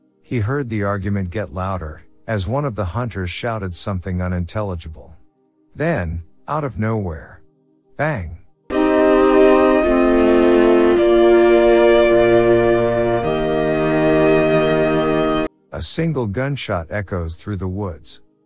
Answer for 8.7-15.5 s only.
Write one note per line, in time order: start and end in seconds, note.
8.70 9.83 C4
8.70 9.84 D#4
8.70 9.82 G4
8.70 10.97 D#5
9.82 10.97 A3
9.82 10.97 C4
9.82 13.21 F4
10.97 12.10 A#3
10.97 15.47 A#3
10.97 13.23 D5
12.10 13.22 A#2
13.22 15.47 D#3
13.22 15.47 G4
13.22 15.47 D#5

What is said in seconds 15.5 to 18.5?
A single gunshot echoes through the woods.